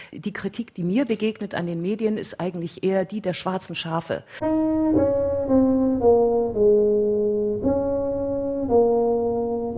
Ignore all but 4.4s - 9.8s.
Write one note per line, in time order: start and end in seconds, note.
4.40 4.94 D#4
4.95 5.48 C#4
5.48 6.01 C4
6.01 6.54 A#3
6.54 7.61 G#3
7.63 8.69 C#4
8.69 9.76 A#3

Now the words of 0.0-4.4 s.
Die Kritik, die mir begegnet an den Medien, ist eigentlich eher die der schwarzen Schafe.